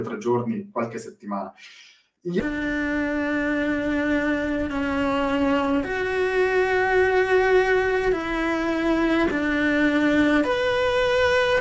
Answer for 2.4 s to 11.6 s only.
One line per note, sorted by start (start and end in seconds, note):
2.40 4.70 D4
4.70 5.84 C#4
5.84 8.12 F#4
8.12 9.28 E4
9.30 10.44 D4
10.44 11.59 B4